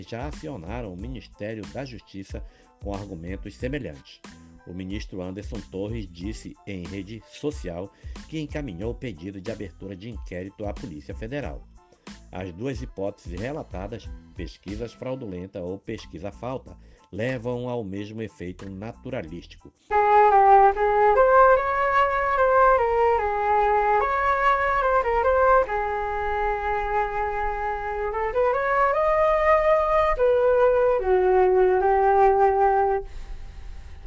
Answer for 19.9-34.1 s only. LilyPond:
\new Staff \with { instrumentName = "flute" } { \time 4/4 \tempo 4 = 146 gis'4 g'4 gis'4 c''4 | cis''2 c''4 ais'4 | gis'2 cis''2 | c''8 ais'8 c''4 gis'2~ |
gis'1 | a'8 b'8 cis''4 dis''2~ | dis''4 b'2 fis'4~ | fis'4 g'2. | }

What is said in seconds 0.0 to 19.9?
já acionaram o Ministério da Justiça com argumentos semelhantes. O ministro Anderson Torres disse em rede social que encaminhou o pedido de abertura de inquérito à Polícia Federal. As duas hipóteses relatadas, pesquisa fraudulenta ou pesquisa falta, levam ao mesmo efeito naturalístico,